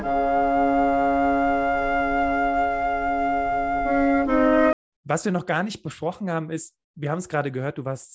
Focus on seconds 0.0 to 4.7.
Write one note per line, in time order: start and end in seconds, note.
0.00 3.81 C#3
0.00 4.25 C#4
0.00 4.73 G#4
0.00 4.27 F5
3.83 4.26 C#4
4.25 4.73 C4
4.25 4.72 D#4
4.25 4.73 D#5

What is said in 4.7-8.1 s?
was wir noch gar nicht besprochen haben, ist, wir haben es gerade gehört, du warst